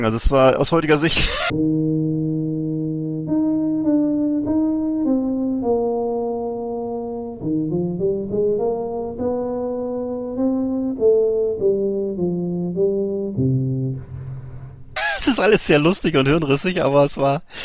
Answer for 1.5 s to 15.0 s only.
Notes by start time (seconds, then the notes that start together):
1.50 D#3
3.27 D#4
3.84 D4
4.46 D#4
5.05 C4
5.62 A#3
7.41 D#3
7.70 F3
7.99 G3
8.31 G#3
8.58 A#3
9.18 B3
10.36 C4
10.99 A3
11.59 G3
12.17 F3
12.74 G3
13.36 C3